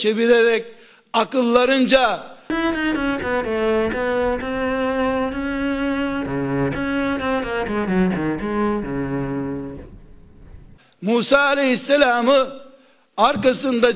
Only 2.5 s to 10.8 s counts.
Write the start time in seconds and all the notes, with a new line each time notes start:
2.50 E4
2.73 D#4
2.95 C#4
3.22 B3
3.44 A3
3.92 B3
4.41 C4
5.32 C#4
6.25 C#3
6.74 C#4
7.20 C4
7.42 A#3
7.67 G#3
7.87 F#3
8.15 D#3
8.40 G#3
8.83 C#3